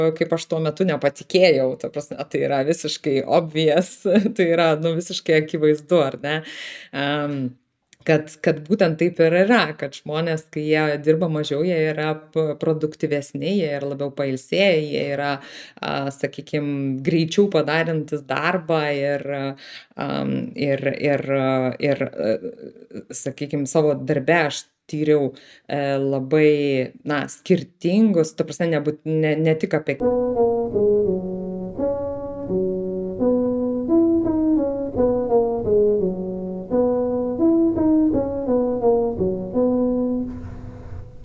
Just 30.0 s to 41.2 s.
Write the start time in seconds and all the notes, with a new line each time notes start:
30.00 B3
30.35 A#3
30.73 G#3
31.04 F#3
31.77 C#4
32.48 F#3
33.19 B3
33.88 E4
34.24 D#4
34.56 C#4
34.96 B3
35.28 A#3
35.64 G#3
35.99 F#3
36.70 B3
37.38 E4
37.76 D#4
38.13 C#4
38.46 B3
38.81 A#3
39.18 F#3
39.53 B3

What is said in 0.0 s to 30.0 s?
kaip aš tuo metu nepatikėjau. Ta prasme, tai yra visiškai obvious, tai yra, nu, visiškai akivaizdu, ar ne? Um, kad kad būtent taip ir yra kad žmonės kai jie dirba mažiau jie yra produktyvesni jie yra labiau pailsėję jie yra a sakykim greičiau padarantys darbą ir am ir ir ir sakykim savo darbe aš tyriau e, labai na skirtingus ta prasme nebūt ne ne tik apie